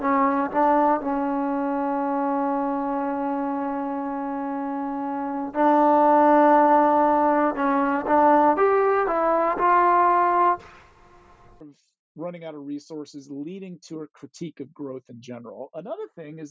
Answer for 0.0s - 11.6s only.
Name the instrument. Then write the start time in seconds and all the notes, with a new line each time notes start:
trombone
0.00 C#4
0.51 D4
1.00 C#4
5.53 D4
7.55 C#4
8.06 D4
8.56 G4
9.07 E4
9.58 F4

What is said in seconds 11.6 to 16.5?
of running out of resources leading to a critique of growth in general. Another thing is